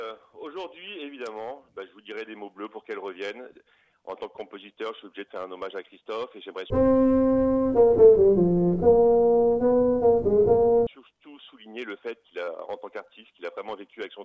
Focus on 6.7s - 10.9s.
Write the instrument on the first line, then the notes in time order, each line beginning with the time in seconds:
tuba
6.71 C4
7.74 A#3
7.97 A3
8.16 G3
8.36 F3
8.81 A#3
9.60 B3
10.01 A#3
10.24 G#3
10.46 A#3